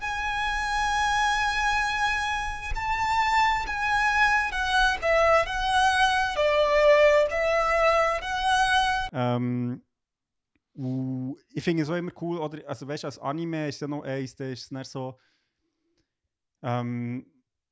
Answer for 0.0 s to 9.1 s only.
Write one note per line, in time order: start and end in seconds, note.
0.00 2.73 G#5
2.75 3.66 A5
3.67 4.51 G#5
4.51 4.97 F#5
5.02 5.46 E5
5.46 6.36 F#5
6.36 7.26 D5
7.30 8.21 E5
8.21 9.09 F#5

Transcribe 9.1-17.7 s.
Ähm, und ich finde es auch immer cool, oder, also weißt du, als Anime ist ja noch eins, da ist es dann so, ähm,